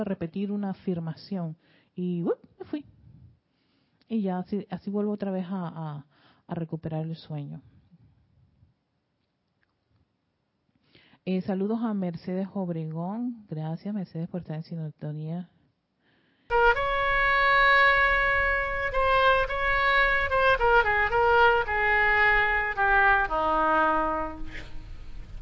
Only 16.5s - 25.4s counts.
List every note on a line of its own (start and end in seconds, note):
16.50 16.75 A#4
16.75 18.92 C#5
18.92 19.47 C5
19.48 20.30 C#5
20.30 20.57 C5
20.59 20.84 A#4
20.84 21.10 G#4
21.10 21.64 A#4
21.66 22.76 G#4
22.76 23.28 G4
23.28 24.37 D#4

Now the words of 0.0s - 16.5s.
a repetir una afirmación y me fui. Y ya así, así vuelvo otra vez a, a, recuperar el sueño. Eh, saludos a Mercedes Obregón. Gracias, Mercedes, por estar en sintonía.